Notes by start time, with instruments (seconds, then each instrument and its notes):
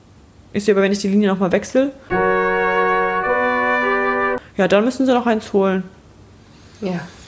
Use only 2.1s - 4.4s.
2.10 tuba F#3, trombone F#4, horn A#4, trumpet C#5
3.22 tuba B3, horn B4, trumpet D5
3.81 trombone G4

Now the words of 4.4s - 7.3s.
ja, dann müssen Sie noch eins holen. Ja.